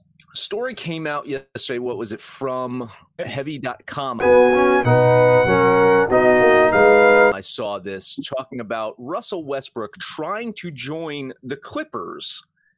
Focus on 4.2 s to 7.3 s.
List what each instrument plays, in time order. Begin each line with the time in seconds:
4.20 trombone B3, tuba B3, horn F#4, trumpet G#5
4.54 trombone C#4
4.84 tuba B2, trombone D#4, horn B4, trumpet F#5
5.45 tuba F#3, trombone C#4, horn A#4
6.07 tuba B3, trombone D#4, horn F#4, trumpet D#5
6.40 tuba A#3
6.72 tuba G#3, horn B4, trumpet F5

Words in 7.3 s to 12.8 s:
I saw this talking about Russell Westbrook trying to join the Clippers